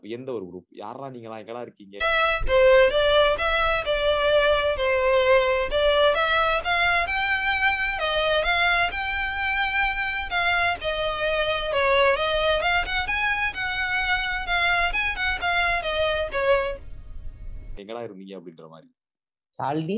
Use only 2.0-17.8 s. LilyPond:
\new Staff \with { instrumentName = "violin" } { \time 4/4 \tempo 4 = 130 e''4 c''4 d''4 e''4 | d''2 c''2 | d''4 e''4 f''4 g''4~ | g''4 dis''4 f''4 g''4~ |
g''2 f''4 dis''4~ | dis''4 cis''4 dis''4 f''8 fis''8 | gis''4 fis''2 f''4 | gis''8 fis''8 f''4 dis''4 cis''4 | }